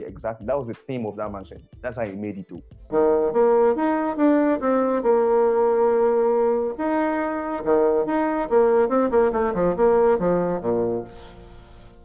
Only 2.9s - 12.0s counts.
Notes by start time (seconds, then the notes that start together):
2.90 D#3
3.32 A#3
3.75 D#4
4.16 D4
4.60 C4
5.02 A#3
6.77 D#4
7.64 D#3
8.06 D#4
8.49 A#3
8.88 C4
9.10 A#3
9.32 A3
9.54 F3
9.76 A#3
10.18 F3
10.61 A#2